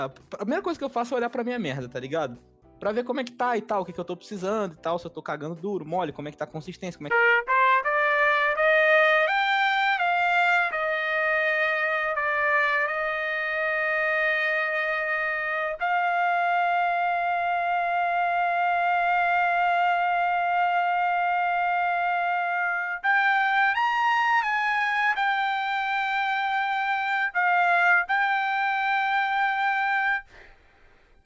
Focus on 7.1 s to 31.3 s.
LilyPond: \new Staff \with { instrumentName = "trumpet" } { \time 4/4 \tempo 4 = 83 ais'8 c''8 d''4 dis''4 g''4 | f''4 dis''2 d''4 | dis''1 | f''1~ |
f''1~ | f''2 g''4 ais''4 | gis''4 g''2. | f''4 g''2. | }